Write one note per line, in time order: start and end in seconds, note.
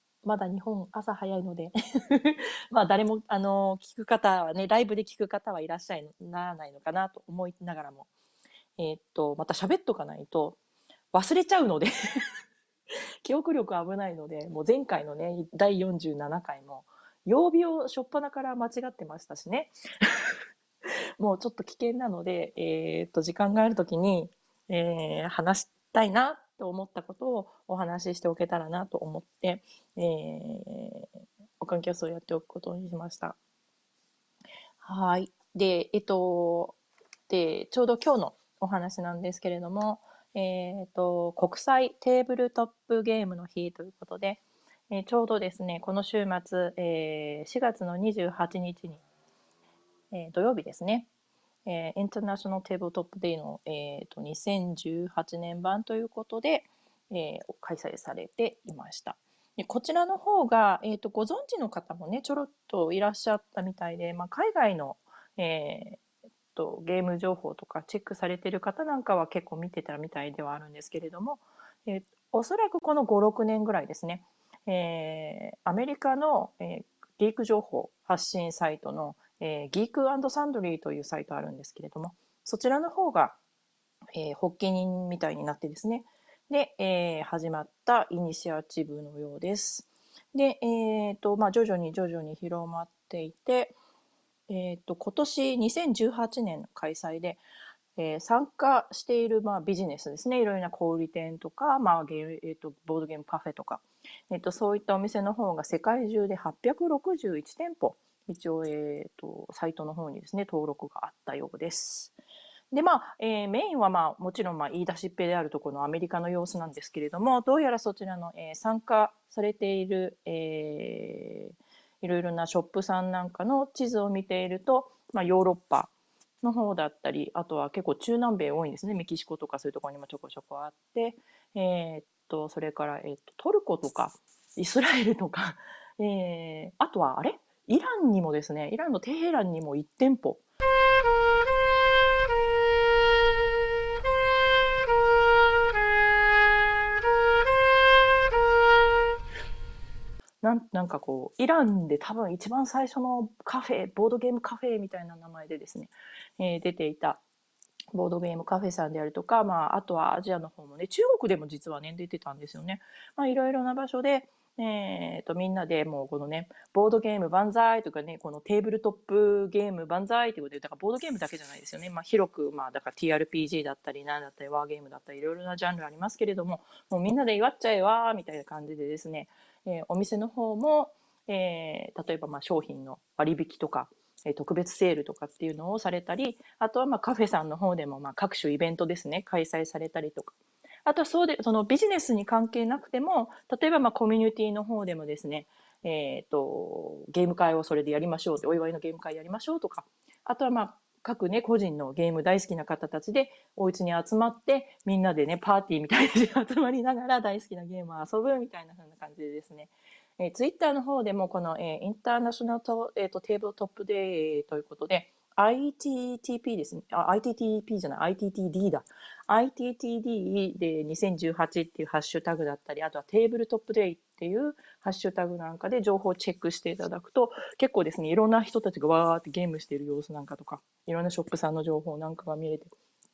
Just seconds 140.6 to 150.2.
140.60 141.03 C5
141.03 141.45 A#4
141.45 142.28 C5
142.28 143.99 A#4
144.03 144.87 C5
144.87 145.72 A#4
145.73 147.01 G#4
147.03 147.45 A#4
147.45 148.30 C5
148.31 149.17 A#4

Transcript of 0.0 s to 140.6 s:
まだ日本朝早いので。まあ誰も、あの、聞く方はね、ライブで聞く方はいらっしゃいならないのかなと思いながらも、えー、っと、また喋っとかないと忘れちゃうので。記憶力危ないので、もう前回のね、第47回も、曜日をしょっぱなから間違ってましたしね。もうちょっと危険なので、えー、っと、時間があるときに、えー、話したいなと思ったことをお話ししておけたらなと思って、えー、おかんキャスをやっておくことにしました。はい。で、えっと、で、ちょうど今日のお話なんですけれども、えっ、と、国際テーブルトップゲームの日ということで、えー、ちょうどですね、この週末、えー、4月の28日に、え、土曜日ですね、えー、インターナショナルテーブルトップデイの、えーと、2018年版ということで、えー、開催されていました。こちらの方が、えーと、ご存知の方もね、ちょろっといらっしゃったみたいで、まあ、海外の、えーと、ゲーム情報とかチェックされてる方なんかは結構見てたみたいではあるんですけれども、えー、おそらくこの5、6年ぐらいですね、えー、アメリカの、えー、ギーク情報発信サイトのえー、ギークサンドリーというサイトあるんですけれども、そちらの方が、えー、発起人みたいになってですね、で、えー、始まったイニシアチブのようです。で、えっ、ー、と、まあ、徐々に徐々に広まっていて、えっ、ー、と、今年2018年の開催で、えー、参加している、まあ、ビジネスですね。いろいろな小売店とか、まあ、ゲえっ、ー、と、ボードゲームカフェとか、えっ、と、そういったお店の方が世界中で861店舗 一応、えっ、ー、と、サイトの方にですね、登録があったようです。で、まあ、えー、メインはまあ、もちろんまあ、言い出しっぺであるところのアメリカの様子なんですけれども、どうやらそちらの、えー、参加されている、えー、いろいろなショップさんなんかの地図を見ていると、まあ、ヨーロッパの方だったり、あとは結構中南米多いんですね。メキシコとかそういうところにもちょこちょこあって、えー、っと、それから、えー、っと、トルコとか、イスラエルとか、えー、あとは、あれ？イランにもですね、イランのテヘランにも1店舗、